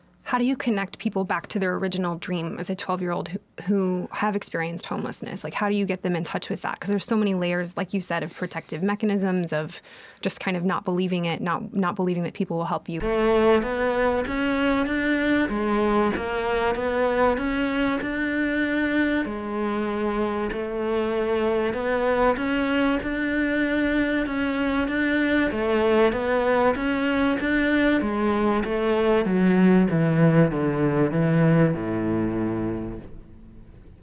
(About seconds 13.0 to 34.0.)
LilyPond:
\new Staff \with { instrumentName = "cello" } { \time 4/4 \tempo 4 = 96 a4 b4 cis'4 d'4 | gis4 ais4 b4 cis'4 | d'2 gis2 | a2 b4 cis'4 |
d'2 cis'4 d'4 | a4 b4 cis'4 d'4 | gis4 a4 fis4 e4 | d4 e4 a,2 | }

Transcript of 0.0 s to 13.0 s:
How do you connect people back to their original dream as a 12 year old who, who have experienced homelessness? Like, how do you get them in touch with that? Because there's so many layers, like you said, of protective mechanisms, of just kind of not believing it, not not believing that people will help you.